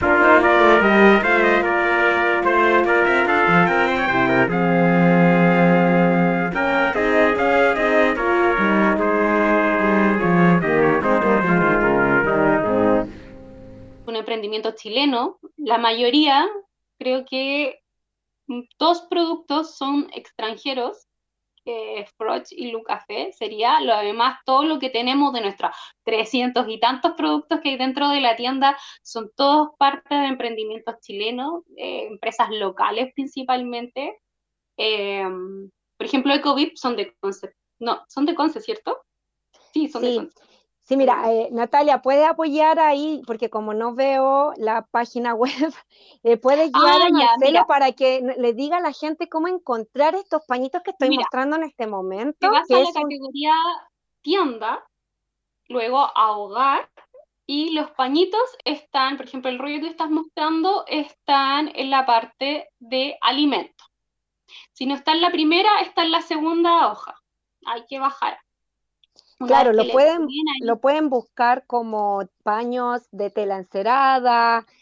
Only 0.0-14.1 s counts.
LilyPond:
<<
  \new Staff \with { instrumentName = "trumpet" } { \time 4/4 \tempo 4 = 147 ais'8 c''8 d''4 dis''4 f''8 dis''8 | d''2 c''4 d''8 e''8 | f''4 g''2 f''4~ | f''1 |
g''4 dis''4 f''4 dis''4 | cis''2 c''2~ | c''4 cis''4 dis''8 cis''8 c''4~ | c''4 ais'2 gis'4 | }
  \new Staff \with { instrumentName = "trumpet" } { \time 4/4 f'4 ais'2 c''4 | ais'2 c''4 ais'4 | a'4 ais'8 c''16 cis''16 c''8 ais'8 gis'4~ | gis'1 |
ais'4 gis'2. | ais'2 gis'2~ | gis'2 g'4 dis'4 | f'2 dis'2 | }
  \new Staff \with { instrumentName = "horn" } { \time 4/4 d'8 dis'8 f'4 g'4 f'4~ | f'1~ | f'2 e'4 c'4~ | c'1 |
cis'4 dis'4 cis'4 dis'4 | f'4 dis'2.~ | dis'4 f'4 ais4 c'8 ais8 | gis2 g4 c'4 | }
  \new Staff \with { instrumentName = "cello" } { \time 4/4 ais4. a8 g4 a4 | ais2 a4 ais8 c'8 | d'8 f8 c'4 c4 f4~ | f1 |
ais4 c'4 cis'4 c'4 | ais4 g4 gis2 | g4 f4 dis4 gis8 g8 | f8 dis8 cis4 dis4 gis,4 | }
>>